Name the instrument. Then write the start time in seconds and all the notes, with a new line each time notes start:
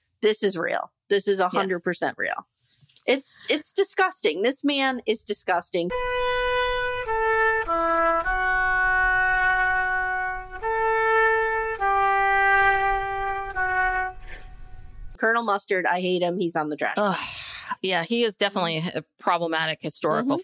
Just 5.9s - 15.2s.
oboe
5.90 B4
7.06 A4
7.66 E4
8.23 F#4
10.62 A4
11.78 G4
13.54 F#4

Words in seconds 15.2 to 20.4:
Colonel Mustard, I hate him. He's on the trash. Ugh, yeah, he is definitely a problematic historical mm-hmm.